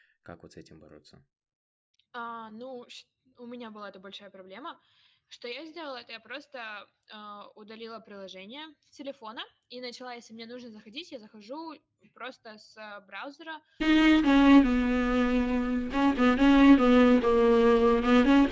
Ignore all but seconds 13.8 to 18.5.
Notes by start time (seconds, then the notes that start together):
13.80 D#4
14.23 C#4
14.63 B3
15.93 C#4
16.17 B3
16.37 C#4
16.77 B3
17.22 A#3
18.03 B3
18.24 C#4